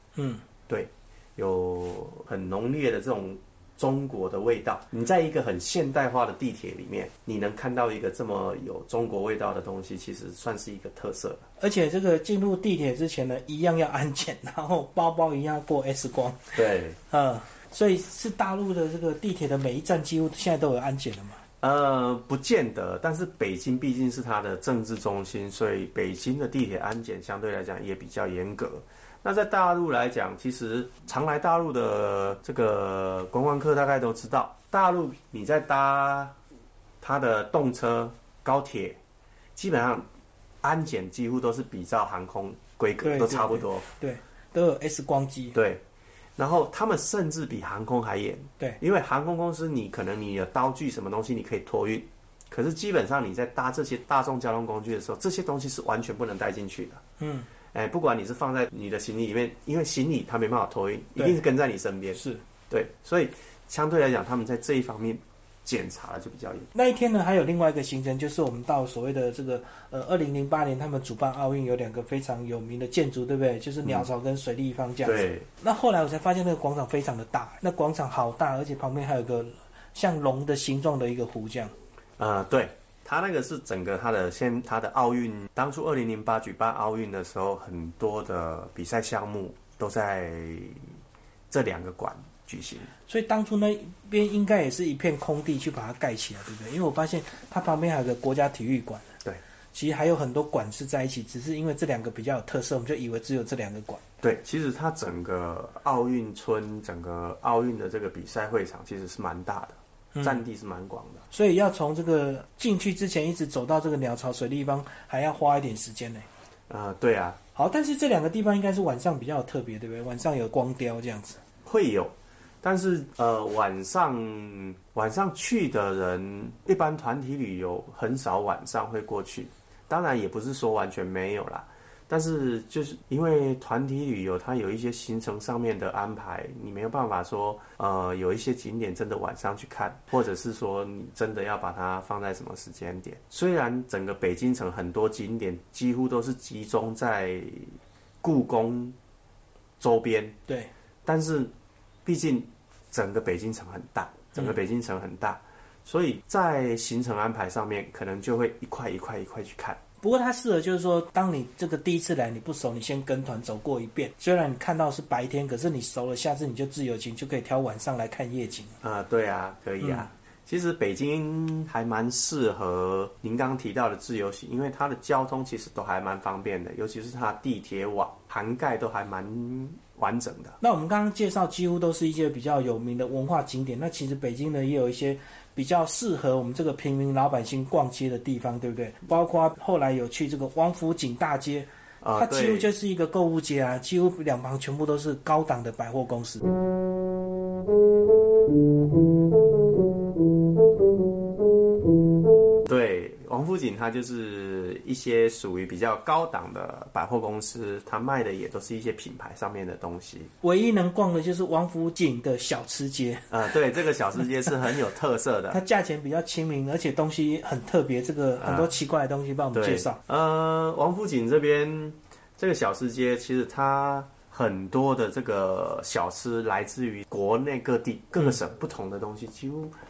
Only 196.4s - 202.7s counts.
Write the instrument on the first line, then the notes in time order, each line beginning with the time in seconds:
tuba
196.42 F#3
197.66 G#3
198.06 A3
198.47 D3
198.92 E3
199.31 A3
199.51 G#3
199.76 F#3
200.15 E3
200.56 A3
200.78 G3
200.97 F#3
201.38 G#3
201.84 E3
202.23 A3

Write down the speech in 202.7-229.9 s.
对，王府井它就是一些属于比较高档的百货公司，它卖的也都是一些品牌上面的东西。唯一能逛的就是王府井的小吃街。啊，对，这个小吃街是很有特色的。它价钱比较亲民，而且东西很特别。这个很多奇怪的东西，帮我们介绍。呃，王府井这边这个小吃街，其实它。很多的这个小吃来自于国内各地各个省不同的东西，几乎